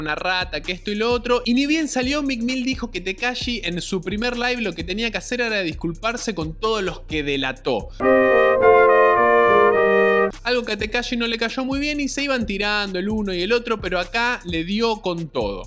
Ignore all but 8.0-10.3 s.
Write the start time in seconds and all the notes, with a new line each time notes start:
8.00 C4 G4 C5 D#5
8.30 A#3
8.60 A3 F4 F5
8.88 D#5
9.16 A#3 A#4 D5
9.48 G#3
9.71 G3 G4 D#5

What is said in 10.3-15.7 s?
Algo que a Tekashi no le cayó muy bien y se iban tirando el uno y el otro, pero acá le dio con todo.